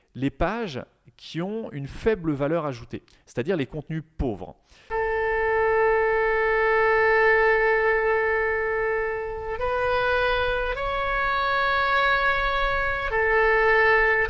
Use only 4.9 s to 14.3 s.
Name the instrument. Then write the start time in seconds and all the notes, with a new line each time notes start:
oboe
4.90 A4
9.59 B4
10.75 C#5
13.10 A4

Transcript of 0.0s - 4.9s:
les pages qui ont une faible valeur ajoutée, c'est-à-dire les contenus pauvres.